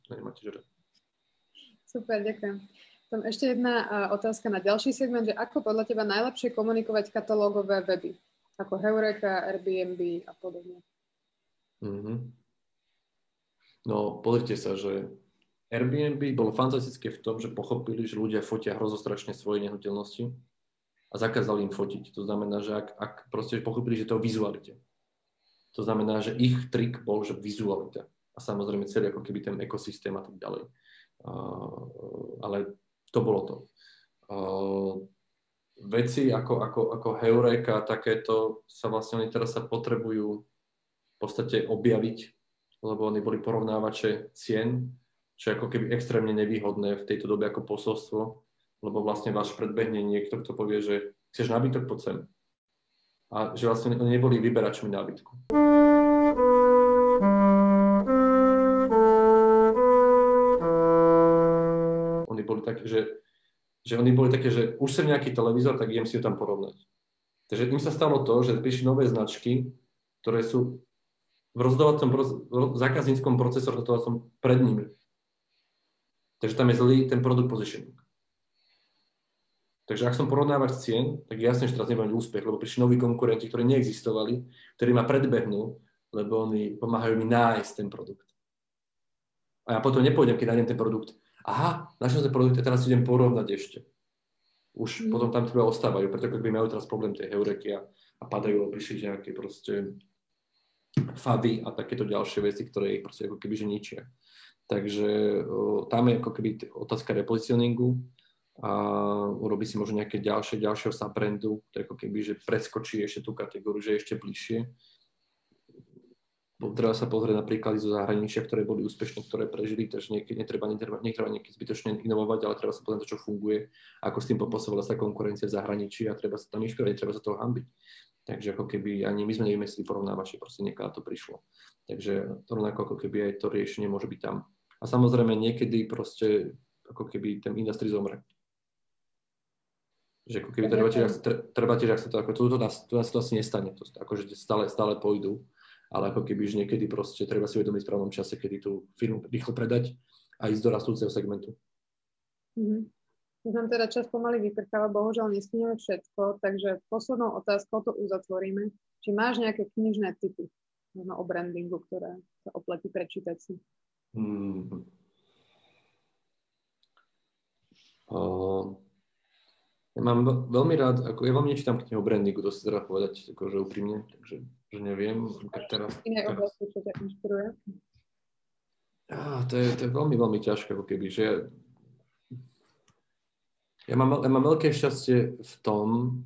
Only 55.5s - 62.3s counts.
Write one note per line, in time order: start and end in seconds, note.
55.50 56.35 D4
56.35 57.19 B3
57.19 58.04 G3
58.05 58.89 C4
58.89 59.73 A3
59.73 60.57 B3
60.59 62.25 E3